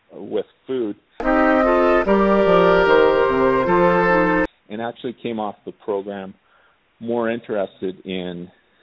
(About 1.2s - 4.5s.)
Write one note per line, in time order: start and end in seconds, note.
1.20 2.02 C4
1.20 1.61 D#4
1.20 1.64 G4
1.20 2.04 D#5
1.63 2.03 F4
1.63 2.05 A4
2.05 2.45 G3
2.05 3.63 G4
2.05 3.66 A#4
2.05 2.86 D5
2.45 2.85 F3
2.85 3.26 D#3
2.85 4.46 C5
3.27 3.66 C3
3.63 4.46 F3
3.63 4.04 F4
3.63 4.46 A4
4.09 4.46 D#4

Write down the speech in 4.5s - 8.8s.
and actually came off the program more interested in